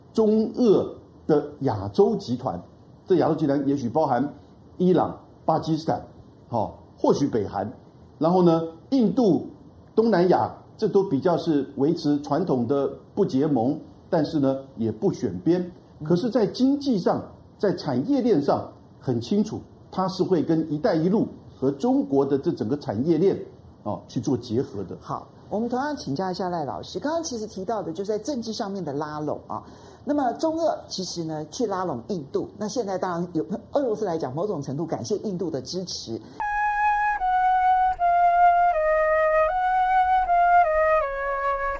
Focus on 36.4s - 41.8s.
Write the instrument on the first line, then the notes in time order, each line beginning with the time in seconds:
flute
36.40 G#5
37.18 F#5
37.98 F5
38.73 D#5
39.48 F#5
40.26 F5
40.63 D#5
41.01 C#5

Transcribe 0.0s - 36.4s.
中俄的亚洲集团。这亚洲集团也许包含伊朗、巴基斯坦，好，或许北韩，然后呢，印度、东南亚，这都比较是维持传统的不结盟。但是呢，也不选边。可是，在经济上，在产业链上，很清楚，它是会跟“一带一路”和中国的这整个产业链啊去做结合的。好，我们同样请教一下赖老师。刚刚其实提到的，就是在政治上面的拉拢啊。那么中俄其实呢，去拉拢印度。那现在当然有俄罗斯来讲，某种程度感谢印度的支持，